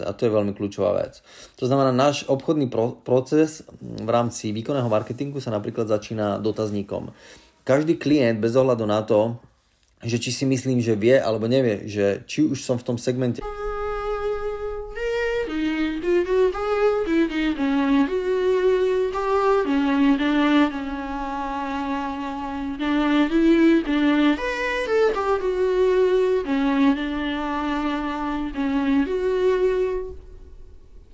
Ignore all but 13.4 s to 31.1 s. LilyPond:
\new Staff \with { instrumentName = "viola" } { \time 4/4 \tempo 4 = 115 gis'2. ais'4 | dis'4 f'8 fis'8 gis'4 e'8 dis'8 | cis'4 fis'2 g'4 | cis'4 d'4 cis'2~ |
cis'2 d'4 e'4 | d'4 b'4 a'8 g'8 fis'4~ | fis'4 cis'4 d'2~ | d'4 cis'4 fis'2 | }